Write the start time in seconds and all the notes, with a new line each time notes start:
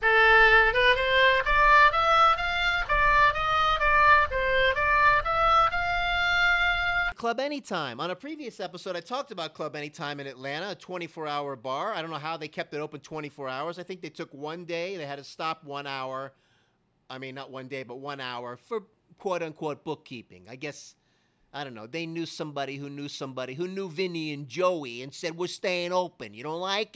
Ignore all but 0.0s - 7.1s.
0.02 A4
0.73 B4
0.95 C5
1.45 D5
1.92 E5
2.36 F5
2.88 D5
3.33 D#5
3.79 D5
4.31 C5
4.74 D5
5.24 E5
5.70 F5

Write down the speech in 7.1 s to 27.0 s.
Club Anytime. On a previous episode, I talked about Club Anytime in Atlanta, a 24 hour bar. I don't know how they kept it open 24 hours. I think they took one day, they had to stop one hour. I mean, not one day, but one hour for quote unquote bookkeeping. I guess, I don't know, they knew somebody who knew somebody who knew Vinny and Joey and said, We're staying open. You don't like